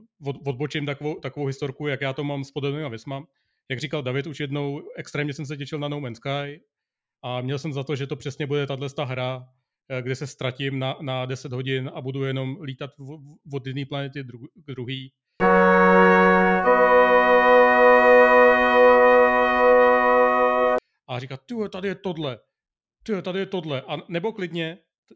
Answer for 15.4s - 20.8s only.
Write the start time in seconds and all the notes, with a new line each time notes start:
15.40 F#3 F#4 A#4 C#5
16.63 B3 B4 D#5